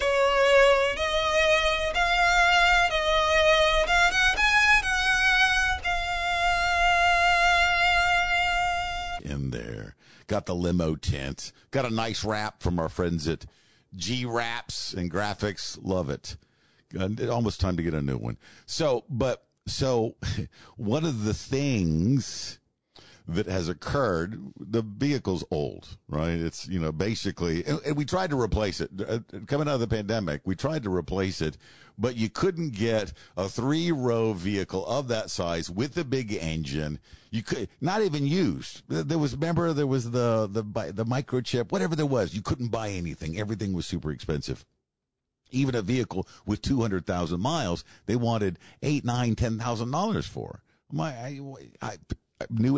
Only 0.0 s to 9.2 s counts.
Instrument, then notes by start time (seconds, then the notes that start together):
violin
0.00 C#5
0.96 D#5
1.94 F5
2.89 D#5
3.86 F5
4.11 F#5
4.37 G#5
4.82 F#5
5.84 F5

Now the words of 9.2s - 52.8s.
in there. Got the limo tent. Got a nice wrap from our friends at G Wraps and Graphics. Love it. Almost time to get a new one. So, but, so one of the things that has occurred, the vehicle's old, right? It's, you know, basically, and, we tried to replace it. Uh, coming out of the pandemic, we tried to replace it, but you couldn't get a three row vehicle of that size with a big engine. You could, not even used. There was, remember, there was the, the, the microchip, whatever there was. You couldn't buy anything. Everything was super expensive even a vehicle with 200,000 miles, they wanted eight, nine, ten thousand dollars for. My, I, I, new